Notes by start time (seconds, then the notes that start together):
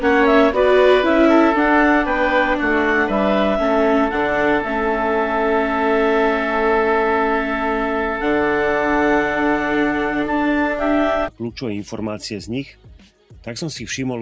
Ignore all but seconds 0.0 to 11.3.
0.00 A#3 C#4 C#5 F#5
0.26 E5
0.52 B3 F#4 B4 D5
1.02 C#4 E4 E5
1.29 A4
1.54 D4 F#5
2.04 B3 B4 G5
2.59 A3 F#4 F#5
3.06 G3 B4 E5
3.58 A3 C#4 A4
4.10 D3 D4 F#5
4.63 A3 C#4 E5
8.19 D3 D4 F#5
10.26 D4 A5
10.78 G4 E5